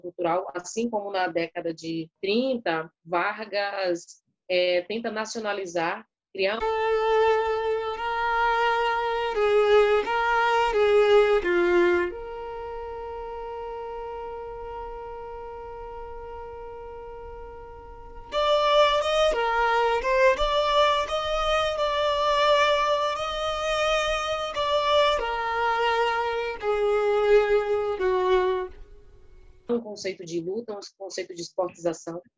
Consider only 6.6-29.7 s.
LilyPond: \new Staff \with { instrumentName = "violin" } { \time 4/4 \tempo 4 = 87 a'2 ais'2 | gis'4 ais'4 gis'4 f'4 | ais'1~ | ais'1~ |
ais'4 d''4 dis''8 ais'4 c''8 | d''4 dis''4 d''2 | dis''2 d''4 ais'4~ | ais'4 gis'2 fis'4 | }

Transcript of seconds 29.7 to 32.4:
um conceito de luta, um conceito de esportização,